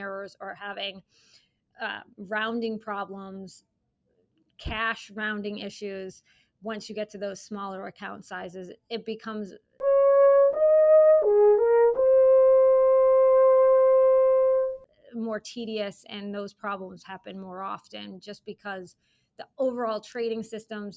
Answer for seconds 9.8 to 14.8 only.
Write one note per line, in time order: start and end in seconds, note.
9.80 10.51 C#5
10.53 11.22 D#5
11.22 11.58 G#4
11.58 11.93 A#4
11.95 14.81 C5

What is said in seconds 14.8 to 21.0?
more tedious and those problems happen more often just because the overall trading systems